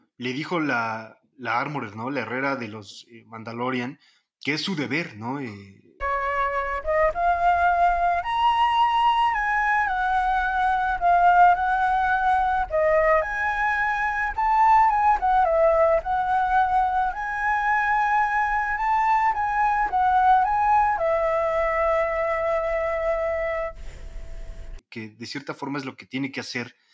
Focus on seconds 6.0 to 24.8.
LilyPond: \new Staff \with { instrumentName = "flute" } { \time 4/4 \tempo 4 = 108 cis''4. dis''8 f''2 | ais''2 gis''4 fis''4~ | fis''4 f''4 fis''2 | dis''4 gis''2 a''4 |
gis''8 fis''8 e''4 fis''2 | gis''2. a''4 | gis''4 fis''4 gis''4 e''4~ | e''1 | }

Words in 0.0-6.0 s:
le dijo la, la Armorer, ¿no? La herrera de los eh, Mandalorian, que es su deber, ¿no? Eh,